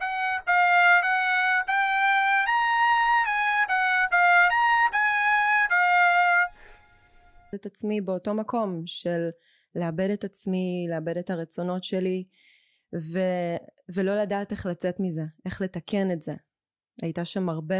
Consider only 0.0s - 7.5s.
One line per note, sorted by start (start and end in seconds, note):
0.00 0.41 F#5
0.46 1.02 F5
1.02 1.63 F#5
1.67 2.46 G5
2.46 3.25 A#5
3.25 3.66 G#5
3.68 4.09 F#5
4.11 4.50 F5
4.50 4.90 A#5
4.92 5.69 G#5
5.69 6.50 F5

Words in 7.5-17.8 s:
את עצמי באותו מקום של לאבד את עצמי לאבד את הרצונות שלי ו, ולא לדעת איך לצאת מזה איך לתקן את זה. הייתה שם הרבה